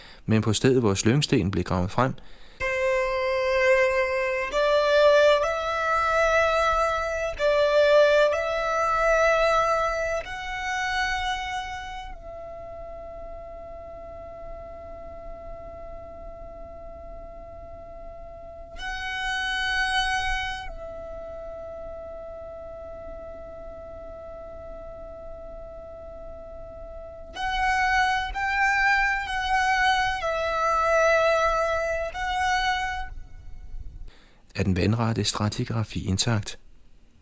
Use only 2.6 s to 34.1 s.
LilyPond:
\new Staff \with { instrumentName = "violin" } { \time 4/4 \tempo 4 = 63 c''2 d''4 e''4~ | e''4 d''4 e''2 | fis''2 e''2~ | e''1~ |
e''4 fis''2 e''4~ | e''1~ | e''2 fis''4 g''4 | fis''4 e''2 fis''4 | }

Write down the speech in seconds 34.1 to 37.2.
er den vandrette stratigrafi intakt.